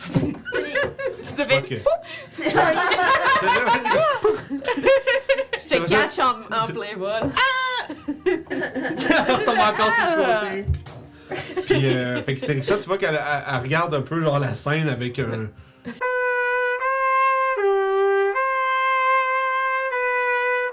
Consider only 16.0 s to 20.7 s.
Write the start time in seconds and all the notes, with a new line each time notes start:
16.00 B4
16.79 C5
17.56 G4
18.34 C5
19.91 B4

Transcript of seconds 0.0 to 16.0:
Tu te fais. Je te catch en, en playball. Elle retombe encore sur le côté. Puis, euh, fait que c'est ça, tu vois qu'elle elle- elle regarde un peu genre la scène avec un.